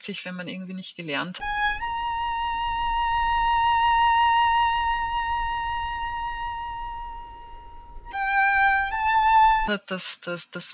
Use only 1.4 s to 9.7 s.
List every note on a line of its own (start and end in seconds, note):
1.40 1.79 G#5
1.80 8.11 A#5
8.12 8.91 G5
8.91 9.68 A5